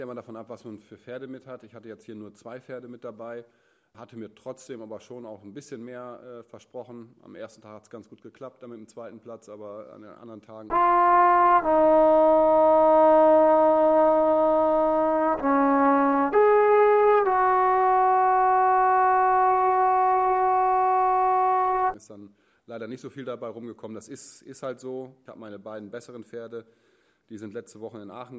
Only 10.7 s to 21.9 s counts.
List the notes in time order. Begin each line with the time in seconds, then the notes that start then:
10.70 F4
11.63 D#4
15.38 C#4
16.32 G#4
17.25 F#4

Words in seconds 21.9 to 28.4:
ist dann leider nicht so viel dabei rumgekommen. Das ist, ist halt so. Ich habe meine beiden besseren Pferde, die sind letzte Woche in Aachen